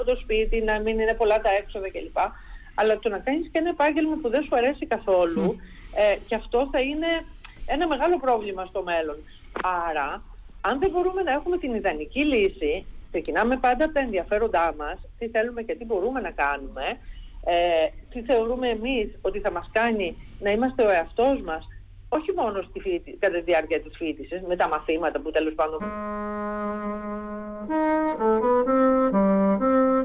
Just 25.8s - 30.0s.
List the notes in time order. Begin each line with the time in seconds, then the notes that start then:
25.80 G#3
27.68 D#4
28.18 A3
28.40 B3
28.65 C4
29.11 G3
29.59 C4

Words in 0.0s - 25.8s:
το σπίτι, να μην είναι πολλά τα έξοδα κλπ. Αλλά το να κάνεις και ένα επάγγελμα που δεν σου αρέσει καθόλου, ε, και αυτό θα είναι ένα μεγάλο πρόβλημα στο μέλλον. Άρα, αν δεν μπορούμε να έχουμε την ιδανική λύση, ξεκινάμε πάντα από τα ενδιαφέροντά μας, τι θέλουμε και τι μπορούμε να κάνουμε, ε, τι θεωρούμε εμείς ότι θα μας κάνει να είμαστε ο εαυτός μας, όχι μόνο στη φίτη, κατά τη διάρκεια της φοιτησης, με τα μαθήματα που τέλος πάντων